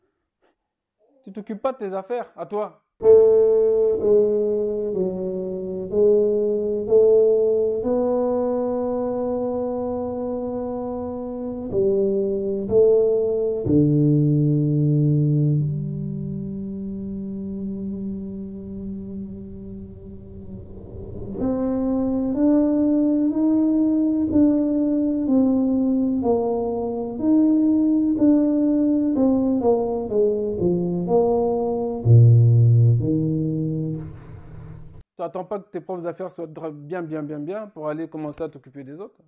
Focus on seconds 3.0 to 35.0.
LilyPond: \new Staff \with { instrumentName = "tuba" } { \time 4/4 \tempo 4 = 62 a4 gis4 fis4 gis4 | a4 b2.~ | b4 g4 a4 d4~ | d4 g2.~ |
g2. c'4 | d'4 dis'4 d'4 c'4 | ais4 dis'4 d'4 c'8 ais8 | gis8 f8 ais4 ais,4 dis4 | }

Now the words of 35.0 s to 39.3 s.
Tu n'attends pas que tes propres affaires soient bien, bien, bien, bien pour aller commencer à t'occuper des autres.